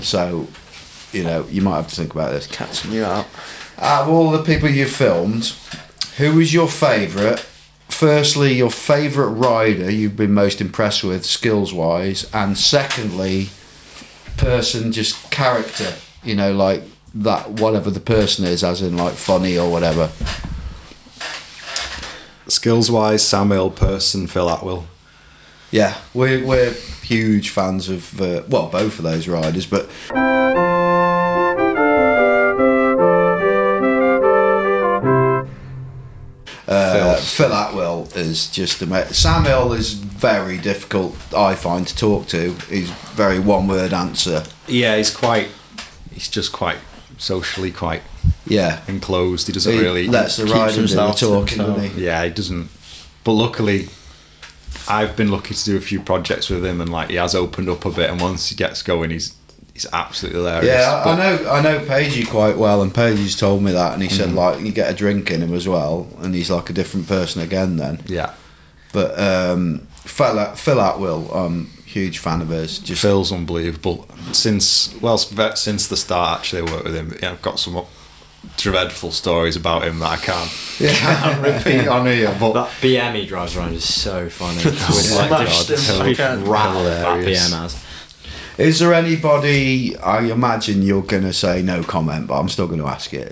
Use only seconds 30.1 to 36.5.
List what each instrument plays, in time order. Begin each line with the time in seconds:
30.10 tuba C4, trombone E4, horn C5, trumpet G5
30.54 tuba F3, trombone F4, trumpet A5
31.34 tuba F4
31.55 tuba E4, trombone G4, trumpet G5
31.74 tuba D4, trombone A4, horn D5, trumpet F5
31.96 tuba C4
32.14 tuba B3, trombone G4
32.56 tuba C4, horn C5, trumpet E5
32.97 tuba F3, trombone A4, trumpet D5
33.38 tuba G3, trombone G4, horn B4
33.79 tuba C4, horn C5, trumpet E5
34.00 trumpet F5
34.19 tuba G3, trombone A4, trumpet D5
34.62 trombone G4, horn B4
34.81 trombone F4
35.02 tuba C3, trombone E4, horn G4, trumpet C5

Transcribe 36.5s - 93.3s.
uh, Phil. Phil Atwill is just amazing. Sam Hill is very difficult, I find, to talk to. He's very one word answer. Yeah, he's quite. He's just quite socially quite Yeah, enclosed. He doesn't he really. lets the riders do the talking, himself. doesn't he? Yeah, he doesn't. But luckily, I've been lucky to do a few projects with him, and like he has opened up a bit. And once he gets going, he's he's absolutely hilarious. Yeah, I, But- I know. I know Pagey quite well, and Pagey's told me that, and he Mm-hmm. said like you get a drink in him as well, and he's like a different person again then. Yeah, But um, Phil, Phil Atwill, I'm huge fan of his. Just Phil's unbelievable. Since well, since the start, actually, I worked with him. Yeah, I've got some dreadful stories about him that I can't, can't repeat on here. But That BM he drives around is so funny. With Smashed like him just like fucking that Hilarious. BM has. Is there anybody? I imagine you're going to say no comment, but I'm still going to ask it.